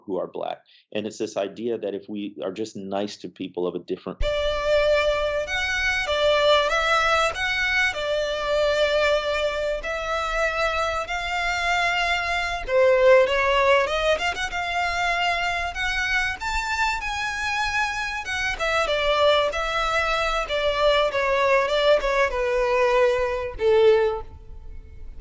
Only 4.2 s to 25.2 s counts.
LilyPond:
\new Staff \with { instrumentName = "violin" } { \time 4/4 \tempo 4 = 96 d''2 fis''4 d''4 | e''4 fis''4 d''2~ | d''4 e''2 f''4~ | f''4. c''4 cis''4 dis''8 |
f''16 fis''16 f''2 fis''4 a''8~ | a''8 gis''2 fis''8 e''8 d''8~ | d''8 e''4. d''4 cis''4 | d''8 cis''8 b'2 a'4 | }